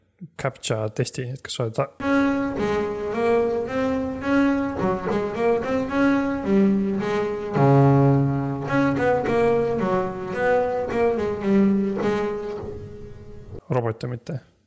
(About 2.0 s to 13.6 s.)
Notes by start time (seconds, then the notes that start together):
2.00 C#4
2.58 G#3
3.13 A#3
3.67 C4
4.21 C#4
4.80 F#3
5.10 G#3
5.35 A#3
5.63 C4
5.89 C#4
6.43 G3
7.00 G#3
7.55 C#3
8.68 C#4
8.97 B3
9.27 A#3
9.79 F#3
10.33 B3
10.91 A#3
11.17 G#3
11.42 G3
12.02 G#3